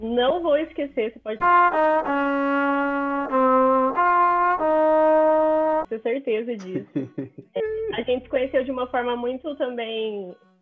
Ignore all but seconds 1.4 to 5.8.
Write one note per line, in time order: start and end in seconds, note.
1.40 1.72 F4
1.72 2.04 D#4
2.05 3.29 C#4
3.29 3.93 C4
3.95 4.58 F4
4.58 5.85 D#4